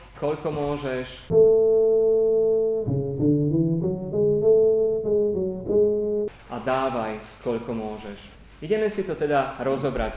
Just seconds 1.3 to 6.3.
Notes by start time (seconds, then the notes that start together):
1.30 A3
2.87 C#3
3.19 D3
3.50 E3
3.82 F#3
4.12 G#3
4.41 A3
5.04 G#3
5.34 F#3
5.68 G#3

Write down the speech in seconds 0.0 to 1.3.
koľko môžeš